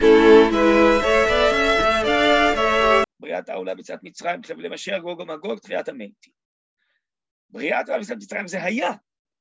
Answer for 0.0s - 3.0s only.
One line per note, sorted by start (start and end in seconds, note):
0.00 0.50 A3
0.00 0.48 C#4
0.00 0.51 E4
0.00 0.51 A4
0.48 1.01 G#3
0.48 0.99 E4
0.48 1.02 B4
0.48 2.04 E5
1.02 1.27 A3
1.02 2.80 A4
1.02 1.27 C#5
1.28 1.50 B3
1.28 1.52 D5
1.50 1.76 C#4
1.50 2.03 E5
1.80 2.06 A3
2.03 2.53 D4
2.03 2.54 D5
2.03 2.56 F5
2.53 3.04 A3
2.53 3.04 C#5
2.53 3.04 E5
2.80 3.04 G4